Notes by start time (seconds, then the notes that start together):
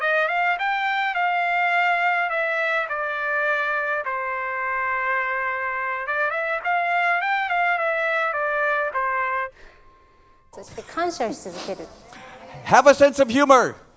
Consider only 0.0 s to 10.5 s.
0.00 D#5
0.28 F5
0.59 G5
1.14 F5
2.29 E5
2.88 D5
4.05 C5
6.07 D5
6.30 E5
6.64 F5
7.21 G5
7.49 F5
7.78 E5
8.33 D5
8.93 C5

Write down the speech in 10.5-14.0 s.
そして感謝し続ける Have a sense of humor.